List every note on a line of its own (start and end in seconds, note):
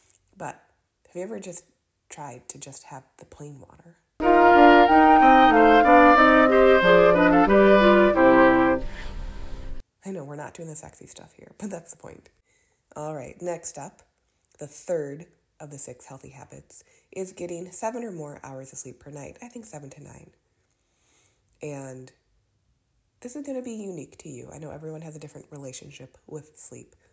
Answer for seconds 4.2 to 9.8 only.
4.20 4.53 D#4
4.20 4.88 F4
4.20 5.19 A#4
4.20 4.86 F5
4.54 4.86 D4
4.86 5.20 D#4
4.86 5.84 D#4
4.86 5.52 G5
5.20 5.48 C4
5.20 5.53 D#5
5.48 5.81 A3
5.48 6.16 F5
5.55 5.84 C5
5.83 6.15 B3
5.83 6.14 D4
5.83 6.49 D5
6.14 6.80 C4
6.14 6.47 D#4
6.14 6.81 D#5
6.47 6.80 G4
6.47 7.14 C5
6.81 7.45 F3
6.81 7.14 G#4
6.81 7.15 D5
7.14 7.46 D4
7.14 7.30 B4
7.14 7.31 D#5
7.31 7.47 A4
7.31 7.47 F5
7.45 8.10 G3
7.45 7.79 G4
7.45 8.13 B4
7.45 8.14 D5
7.79 8.12 F4
8.12 8.80 C3
8.12 8.77 E4
8.12 8.80 G4
8.12 8.79 C5